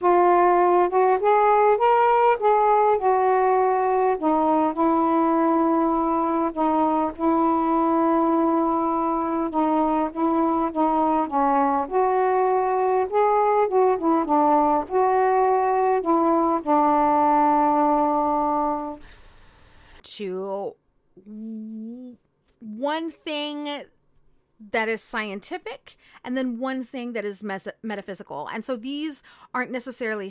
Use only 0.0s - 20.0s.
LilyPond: \new Staff \with { instrumentName = "saxophone" } { \time 4/4 \tempo 4 = 101 f'4. fis'8 gis'4 ais'4 | gis'4 fis'2 dis'4 | e'2. dis'4 | e'1 |
dis'4 e'4 dis'4 cis'4 | fis'2 gis'4 fis'8 e'8 | d'4 fis'2 e'4 | d'1 | }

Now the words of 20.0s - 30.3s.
to one thing that is scientific and then one thing that is mes- metaphysical. And so these aren't necessarily